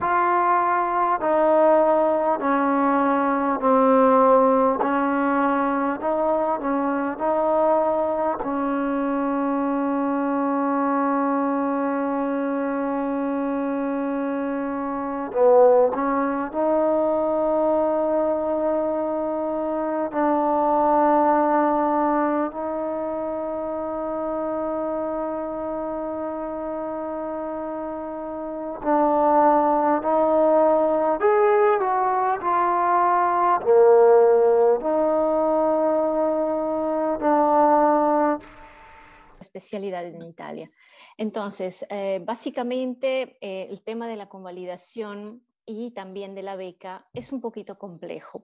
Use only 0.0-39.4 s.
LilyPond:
\new Staff \with { instrumentName = "trombone" } { \time 4/4 \tempo 4 = 50 f'4 dis'4 cis'4 c'4 | cis'4 dis'8 cis'8 dis'4 cis'4~ | cis'1~ | cis'8. b8 cis'8 dis'2~ dis'16~ |
dis'8. d'2 dis'4~ dis'16~ | dis'1 | d'4 dis'4 gis'8 fis'8 f'4 | ais4 dis'2 d'4 | }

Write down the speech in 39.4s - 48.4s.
especialidad en Italia? Entonces, eh, básicamente, eh, el tema de la convalidación y también de la beca es un poquito complejo.